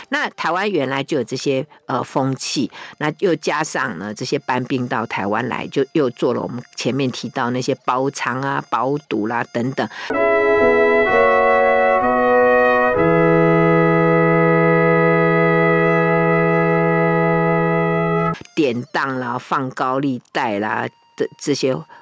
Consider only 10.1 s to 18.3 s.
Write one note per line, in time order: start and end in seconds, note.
10.10 10.57 C#4
10.10 11.05 E4
10.10 12.01 E5
10.16 11.09 G#4
10.60 11.06 B3
11.05 12.00 A#3
11.05 12.93 F#4
11.05 12.03 C#5
12.00 12.94 B3
12.00 18.34 B4
12.00 12.96 D#5
12.94 18.34 E3
12.94 18.33 G#4
12.94 18.34 E5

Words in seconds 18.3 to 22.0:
典当啦、放高利贷啦的这些。